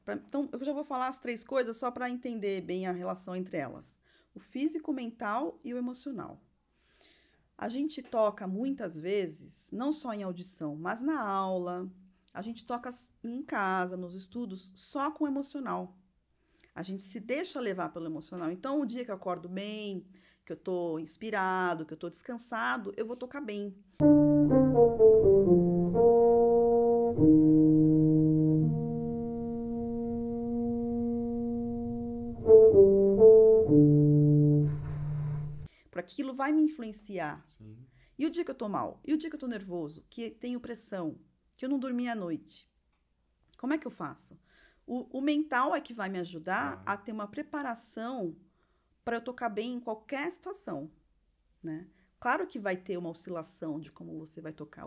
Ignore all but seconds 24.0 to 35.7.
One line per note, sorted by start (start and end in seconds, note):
24.00 24.48 D4
24.50 24.74 C4
24.74 24.97 A#3
24.97 25.22 A3
25.23 25.45 G3
25.45 25.94 F3
25.94 27.15 A#3
27.17 28.61 D#3
28.61 32.46 A#3
32.46 32.71 A3
32.72 33.17 G3
33.17 33.66 A3
33.67 34.64 D3